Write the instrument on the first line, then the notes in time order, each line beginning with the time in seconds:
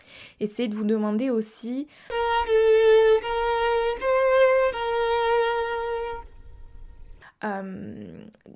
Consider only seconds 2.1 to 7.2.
violin
2.10 A#4
2.46 A4
3.21 A#4
4.00 C5
4.72 A#4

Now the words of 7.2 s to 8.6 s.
euh,